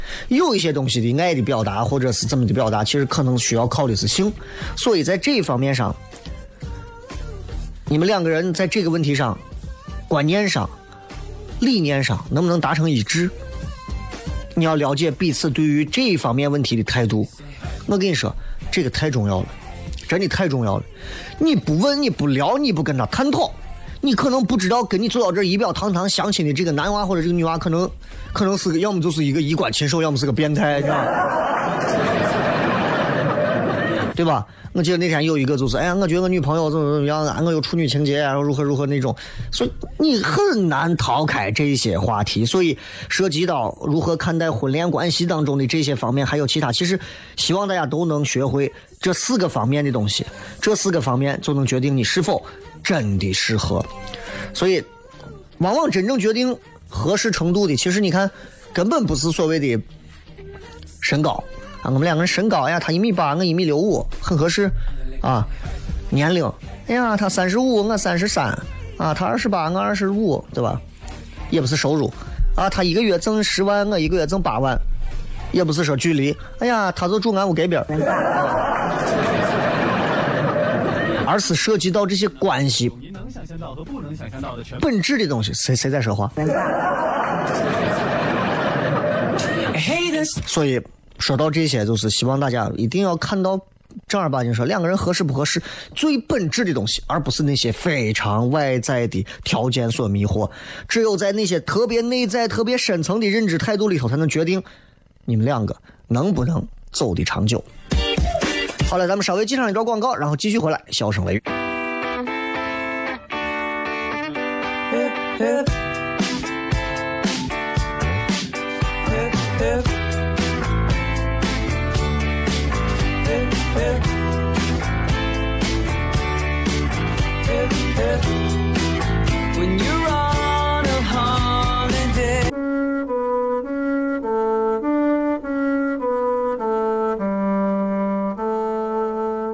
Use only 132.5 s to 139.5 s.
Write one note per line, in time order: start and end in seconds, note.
132.50 133.06 C#4
133.06 133.62 B3
133.62 134.21 C#4
134.21 134.80 A3
134.80 135.39 D4
135.42 135.99 C#4
135.99 136.57 B3
136.58 137.17 A3
137.17 138.35 G3
138.36 139.53 A3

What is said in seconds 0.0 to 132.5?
有一些东西的爱的表达或者是怎么的表达，其实可能需要靠的是性。所以在这一方面上，你们两个人在这个问题上、观念上、理念上能不能达成一致？你要了解彼此对于这一方面问题的态度。我跟你说，这个太重要了，真的太重要了。你不问，你不聊，你不跟他探讨，你可能不知道跟你坐到这仪表堂堂相亲的这个男娃或者这个女娃，可能可能是个，要么就是一个衣冠禽兽，要么是个变态，是吧？对吧？我记得那天有一个就是，哎呀，我觉得我女朋友怎么怎么样啊，我有处女情节，然后如何如何那种，所以你很难逃开这些话题。所以涉及到如何看待婚恋关系当中的这些方面，还有其他，其实希望大家都能学会这四个方面的东西，这四个方面就能决定你是否真的适合。所以，往往真正决定合适程度的，其实你看，根本不是所谓的身高。啊，我们两个人身高，哎呀，他一米八，我一米六五，很合适，啊，年龄，哎呀，他三十五，我三十三，啊，他二十八，我二十五，对吧？也不是收入，啊，他一个月挣十万，我一个月挣八万，也不是说距离，哎呀，他就住俺屋隔壁，而是涉及到这些关系你能想象到和不能想象到的全部。本质的东西。谁谁在说话？所以说到这些，就是希望大家一定要看到正儿八经说两个人合适不合适，最本质的东西，而不是那些非常外在的条件所迷惑。只有在那些特别内在、特别深层的认知态度里头，才能决定你们两个能不能走得长久。好了，咱们稍微接上一段广告，然后继续回来，笑声雷雨。